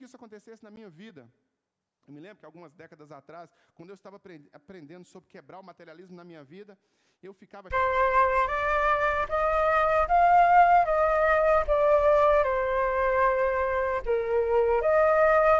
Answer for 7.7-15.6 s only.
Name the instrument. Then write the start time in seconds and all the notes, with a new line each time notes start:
flute
7.71 C5
8.47 D5
9.28 D#5
10.08 F5
10.85 D#5
11.67 D5
12.43 C5
14.06 A#4
14.81 D#5